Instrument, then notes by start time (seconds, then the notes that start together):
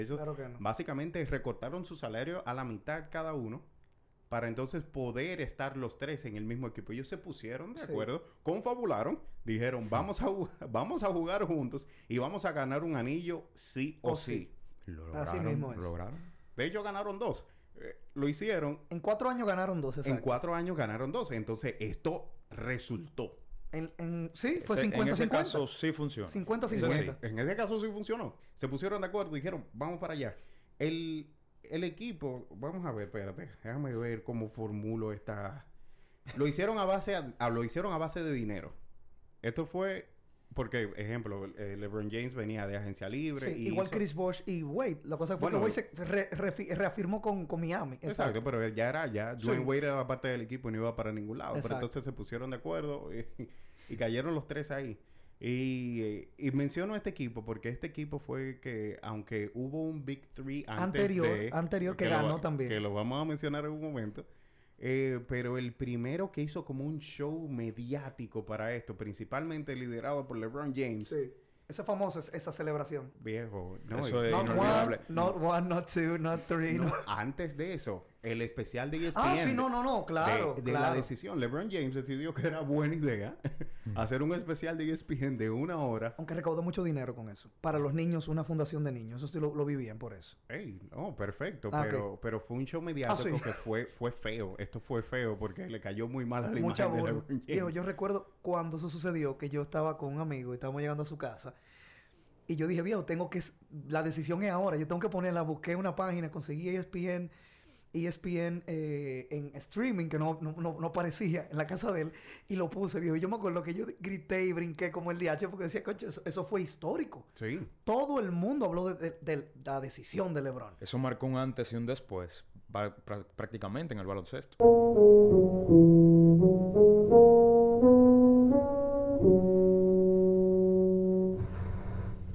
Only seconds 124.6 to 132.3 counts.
tuba
124.60 A#3
124.94 G#3
125.30 F#3
125.68 E3
126.39 F#3
126.74 G#3
127.10 A#3
127.81 B3
128.50 C#4
129.22 F#3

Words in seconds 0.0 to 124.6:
Ellos Claro que no. básicamente recortaron su salario a la mitad cada uno para entonces poder estar los tres en el mismo equipo. Ellos se pusieron de Sí. acuerdo, confabularon, dijeron, vamos a, vamos a jugar juntos y vamos a ganar un anillo sí o, O sí. sí. Lo Así lograron. mismo es. Lo lograron. De hecho, ganaron dos. Eh, lo hicieron En cuatro años ganaron dos, exacto. en cuatro años ganaron dos. Entonces, esto resultó. En, en- sí, fue Ese- 50-50. En ese caso sí funciona. 50-50. Ese sí. En ese caso sí funcionó. Se pusieron de acuerdo y dijeron, vamos para allá. El, el equipo, vamos a ver, espérate, déjame ver cómo formulo esta. Lo hicieron a base, a- a- lo hicieron a base de dinero. Esto fue porque, ejemplo, eh, LeBron James venía de agencia libre. Sí, y igual hizo- Chris Bosh y Wade. La cosa fue Bueno, que Wade se re- reafirmó con, con Miami. Exacto, pero ya era, ya Sí. Dwayne Wade era parte del equipo y no iba para ningún lado. Pero entonces se pusieron de acuerdo y, y cayeron los tres ahí. Y, eh, y menciono este equipo porque este equipo fue que, aunque hubo un Big Three antes Anterior- de- anterior que lo ganó también. Que lo vamos a mencionar en un momento. eh, pero el primero que hizo como un show mediático para esto, principalmente liderado por LeBron James, Sí. Esa famosa es esa celebración. viejo, no, Eso es Not inolvidable. one, not one, not two, not three. no, no. antes de eso, el especial de E ESPN. Ah, sí, no, no, no, claro. de, de claro. la decisión. LeBron James decidió que era buena idea hacer un especial de E ESPN de una hora. Aunque recaudó mucho dinero con eso. Para los niños, una fundación de niños. Eso sí lo, lo vi bien por eso. Ey, no, perfecto. Ah, pero, pero fue un show mediático Ah, sí. que fue, fue feo. Esto fue feo porque le cayó muy mal a la Mucha imagen de. LeBron James. Digo, yo recuerdo cuando eso sucedió, que yo estaba con un amigo y estábamos llegando a su casa. Y yo dije, viejo, tengo que... La decisión es ahora. Yo tengo que ponerla. Busqué una página, conseguí ESPN... ESPN eh, en streaming, que no, no, no, no aparecía en la casa de él, y lo puse, viejo. Y yo me acuerdo que yo grité y brinqué como el DH porque decía, coche, eso, eso fue histórico. Sí. Todo el mundo habló de, de- de la decisión de LeBron. Eso marcó un antes y un después. prácticamente en el baloncesto.